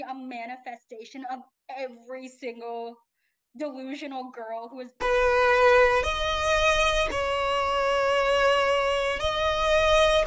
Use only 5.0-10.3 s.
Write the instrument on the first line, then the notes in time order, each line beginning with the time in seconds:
violin
5.00 B4
6.03 D#5
7.11 C#5
9.19 D#5